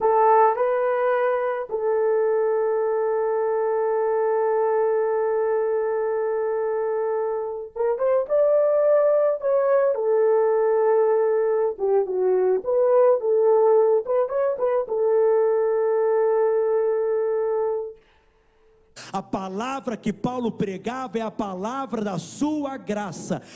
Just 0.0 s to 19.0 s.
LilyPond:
\new Staff \with { instrumentName = "horn" } { \time 4/4 \tempo 4 = 107 a'4 b'2 a'4~ | a'1~ | a'1~ | a'4.~ a'16 ais'8 c''8 d''4~ d''16~ |
d''8. cis''4 a'2~ a'16~ | a'4 g'8 fis'4 b'4 a'8~ | a'4 b'8 cis''8 b'8 a'4.~ | a'1 | }